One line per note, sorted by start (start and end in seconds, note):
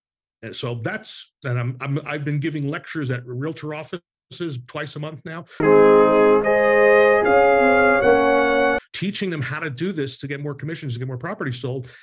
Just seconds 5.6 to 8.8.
5.60 7.21 G#3
5.60 6.43 C4
5.60 6.40 D#4
5.60 6.42 G#4
6.42 8.02 G#4
6.42 7.22 C5
6.42 7.23 D#5
7.24 7.60 C#4
7.24 8.79 C#5
7.24 8.01 F5
7.60 8.00 C4
8.01 8.79 A#3
8.01 8.79 C#4
8.01 8.79 F#5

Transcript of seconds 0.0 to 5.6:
And so that's, and I'm, I'm I've been giving lectures at realtor offices twice a month now,